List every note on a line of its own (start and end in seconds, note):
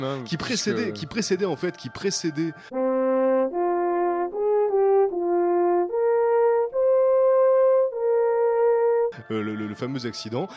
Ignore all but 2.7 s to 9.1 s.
2.71 3.50 C4
3.50 4.30 F4
4.32 4.69 G#4
4.69 5.09 G4
5.11 5.89 F4
5.89 6.69 A#4
6.72 7.91 C5
7.91 9.11 A#4